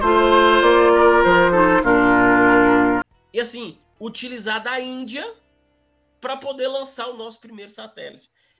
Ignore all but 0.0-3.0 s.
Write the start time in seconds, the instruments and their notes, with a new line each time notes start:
0.00 bassoon A3, clarinet F4, flute C5, oboe C5
0.61 bassoon A#3, flute D5
0.94 oboe A#4
1.23 bassoon F3, flute C5
1.51 clarinet D#4, oboe A4
1.82 bassoon A#2, clarinet D4, oboe F4, flute A#4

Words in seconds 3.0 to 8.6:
E assim, utilizar da Índia para poder lançar o nosso primeiro satélite.